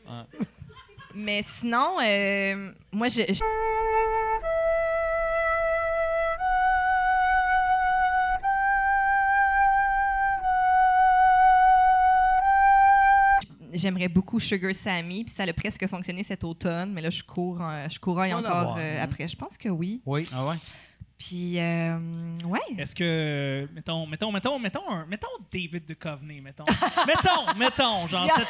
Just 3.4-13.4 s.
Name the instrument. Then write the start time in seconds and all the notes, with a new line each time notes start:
flute
3.40 A4
4.42 E5
6.37 F#5
8.41 G5
10.40 F#5
12.40 G5